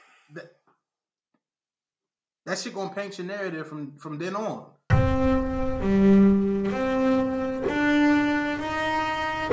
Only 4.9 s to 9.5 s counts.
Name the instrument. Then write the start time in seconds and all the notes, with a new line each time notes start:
double bass
4.90 C4
5.81 G3
6.71 C4
7.68 D4
8.59 D#4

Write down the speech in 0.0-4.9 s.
that, that shit gonna paint your narrative from from then on.